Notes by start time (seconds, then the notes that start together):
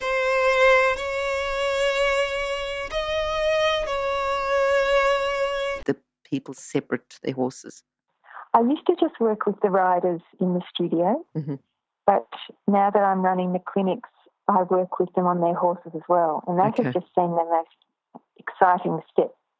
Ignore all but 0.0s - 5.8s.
0.00 C5
0.96 C#5
2.90 D#5
3.86 C#5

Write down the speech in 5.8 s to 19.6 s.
the people separate to their horses? I used to just work with the riders in the studio, Mhm. but now that I'm running the clinics, I work with them on their horses as well. And that Okay. has just been the most exciting step